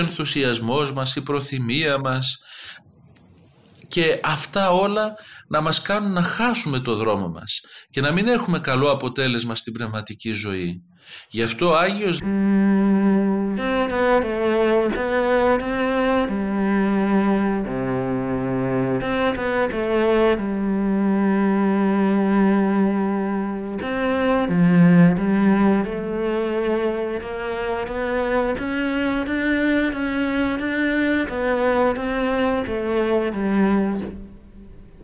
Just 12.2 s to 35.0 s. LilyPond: \new Staff \with { instrumentName = "cello" } { \time 4/4 \tempo 4 = 88 g2 c'8 b8 a4 | b4 c'4 g2 | c2 c'8 b8 a4 | g1~ |
g4 c'4 f4 g4 | a2 ais4 b4 | cis'4 d'4 cis'4 d'4 | b4 c'4 a4 g4 | }